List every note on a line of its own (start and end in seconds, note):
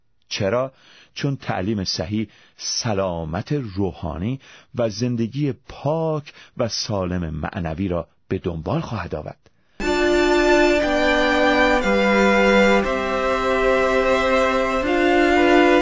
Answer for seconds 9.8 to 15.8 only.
9.80 10.82 D4
9.80 10.79 F4
9.80 11.82 D5
9.80 10.80 A5
10.79 11.83 B3
10.79 11.79 D4
10.79 11.81 G5
11.81 12.83 G3
11.81 14.83 G4
11.81 12.82 B4
11.81 12.81 F5
12.82 14.81 C4
12.82 15.32 C5
12.82 14.85 E5
14.81 15.81 D4
14.81 15.81 F4
14.81 15.81 F5
15.35 15.81 B4